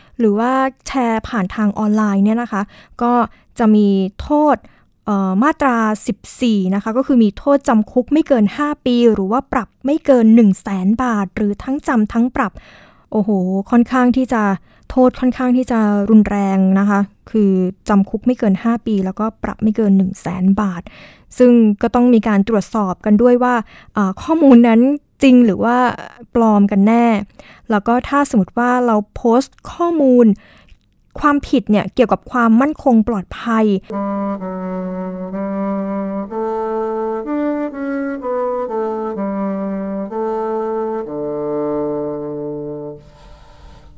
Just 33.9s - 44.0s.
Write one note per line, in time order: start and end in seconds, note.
33.90 34.38 G3
34.38 35.31 F#3
35.31 36.26 G3
36.29 37.24 A3
37.24 37.71 D4
37.71 38.19 C#4
38.20 38.67 B3
38.67 39.14 A3
39.14 40.09 G3
40.09 41.04 A3
41.05 42.95 D3